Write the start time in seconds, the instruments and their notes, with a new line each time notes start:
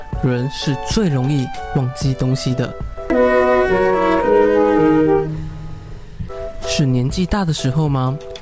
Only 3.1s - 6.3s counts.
3.10 tuba B3, cello F#4, saxophone B4, flute D#5
3.68 tuba F#3, saxophone A#4, flute C#5
3.93 cello E4
4.20 tuba G#3, cello D#4, flute B4
4.50 saxophone G#4
4.74 tuba D#3, flute A#4
5.02 saxophone G4